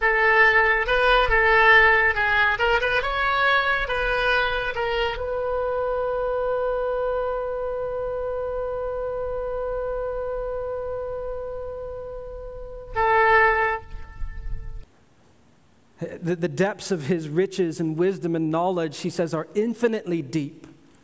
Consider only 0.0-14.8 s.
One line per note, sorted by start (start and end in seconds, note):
0.01 0.86 A4
0.86 1.29 B4
1.29 2.14 A4
2.14 2.58 G#4
2.59 2.80 A#4
2.81 3.02 B4
3.02 3.87 C#5
3.87 4.74 B4
4.75 5.17 A#4
5.17 12.94 B4
12.95 13.81 A4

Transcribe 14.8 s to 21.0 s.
The, the depths of his riches and wisdom and knowledge, he says, are infinitely deep.